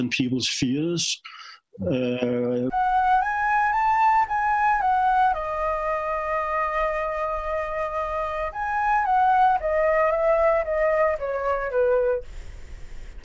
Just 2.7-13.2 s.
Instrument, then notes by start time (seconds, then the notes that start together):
flute
2.70 F#5
3.21 G#5
3.72 A5
4.28 G#5
4.81 F#5
5.33 D#5
8.52 G#5
9.05 F#5
9.60 D#5
10.11 E5
10.64 D#5
11.18 C#5
11.70 B4